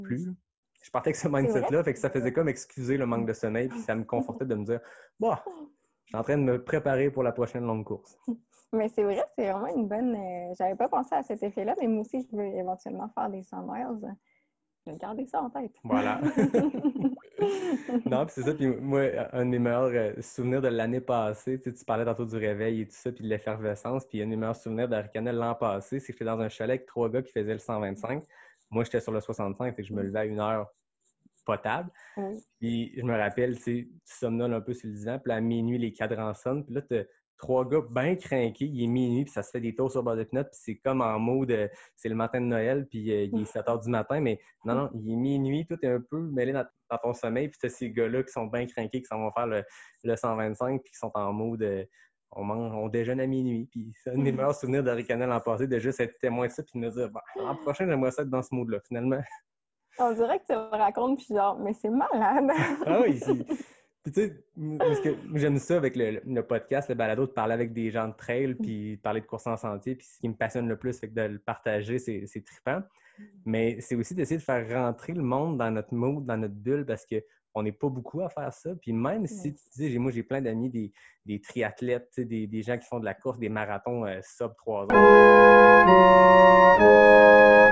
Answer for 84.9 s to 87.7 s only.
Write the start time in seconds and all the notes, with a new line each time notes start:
84.90 G#3 F4 B4 G#5
85.85 F#3 C#5 A#5
86.76 G#3 D#4 C5 G#5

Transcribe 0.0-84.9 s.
plus. Je partais avec ce mindset-là, fait que ça faisait comme excuser le manque de sommeil, puis ça me confortait de me dire, bah, je suis en train de me préparer pour la prochaine longue course. Mais c'est vrai, c'est vraiment une bonne. euh, J'avais pas pensé à cet effet-là, mais moi aussi, je veux éventuellement faire des 100 miles. Je vais garder ça en tête. Voilà. non, puis c'est ça. Puis moi, un de mes meilleurs euh, souvenirs de l'année passée, tu sais, tu parlais tantôt du réveil et tout ça, puis de l'effervescence. Puis un de mes meilleurs souvenirs d'Aricana l'an passé, c'est que j'étais dans un chalet avec trois gars qui faisaient le 125. Moi, j'étais sur le 65, fait que je me levais à une heure potable. Oui. Puis je me rappelle, tu sais, tu somnoles un peu sur le divan, puis à minuit, les cadrans sonnent, puis là, t'as trois gars bien craqués, il est minuit, puis ça se fait des tours sur le bord de pinot, puis c'est comme en mode, euh, c'est le matin de Noël, puis euh, il est 7 heures du matin, mais non, non, il est minuit, tout est un peu mêlé dans, dans ton sommeil, puis t'as ces gars-là qui sont bien craqués, qui s'en vont faire le, le 125, puis qui sont en mode... euh, on mange, on déjeune à minuit, puis c'est un de mes meilleurs souvenirs d'Aricana l'an passé, de juste être témoin de ça, puis de me dire, bah, l'an prochain, j'aimerais ça être dans ce mode-là, finalement. On dirait que tu me racontes, puis genre, mais c'est malade. Ah oui. Puis tu sais, m- parce que j'aime ça avec le, le podcast, le balado, de parler avec des gens de trail, puis parler de course en sentier, puis ce qui me passionne le plus, c'est de le partager, c'est, c'est trippant. Mais c'est aussi d'essayer de faire rentrer le monde dans notre mood, dans notre bulle, parce que on n'est pas beaucoup à faire ça. Puis même si, tu sais, moi, j'ai plein d'amis, des, des triathlètes, des, des gens qui font de la course, des marathons euh, sub 3